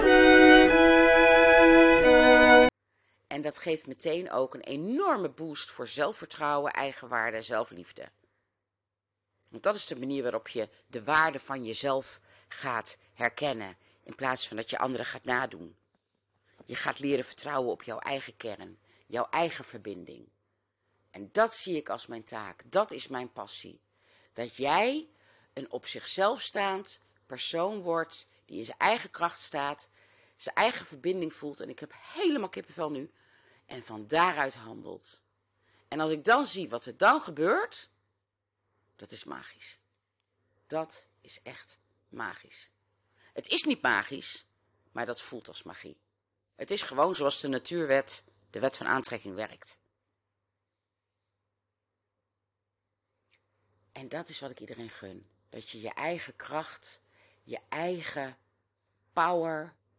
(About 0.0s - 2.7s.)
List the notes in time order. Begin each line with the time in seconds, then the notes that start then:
0.00 D#4 F#4 B4
0.06 F#5
0.68 E4 G#5
2.01 B3 D#4 F#5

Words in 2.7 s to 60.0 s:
En dat geeft meteen ook een enorme boost voor zelfvertrouwen, eigenwaarde en zelfliefde. Want dat is de manier waarop je de waarde van jezelf gaat herkennen, in plaats van dat je anderen gaat nadoen. Je gaat leren vertrouwen op jouw eigen kern, jouw eigen verbinding. En dat zie ik als mijn taak, dat is mijn passie. Dat jij een op zichzelf staand persoon wordt, die in zijn eigen kracht staat, zijn eigen verbinding voelt. En ik heb helemaal kippenvel nu. En van daaruit handelt. En als ik dan zie wat er dan gebeurt, dat is magisch. Dat is echt magisch. Het is niet magisch, maar dat voelt als magie. Het is gewoon zoals de natuurwet de wet van aantrekking werkt. En dat is wat ik iedereen gun. Dat je je eigen kracht, je eigen power,